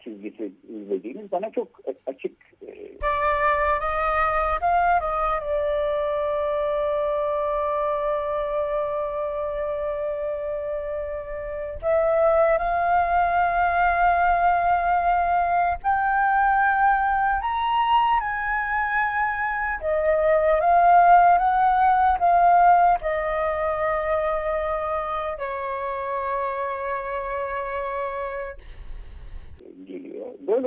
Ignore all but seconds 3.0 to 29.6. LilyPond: \new Staff \with { instrumentName = "flute" } { \time 4/4 \tempo 4 = 75 d''4 dis''4 f''8 dis''8 d''4~ | d''1~ | d''2. e''4 | f''1 |
g''2 ais''4 gis''4~ | gis''4 dis''4 f''4 fis''4 | f''4 dis''2. | cis''1 | }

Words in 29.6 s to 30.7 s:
geliyor. Böyle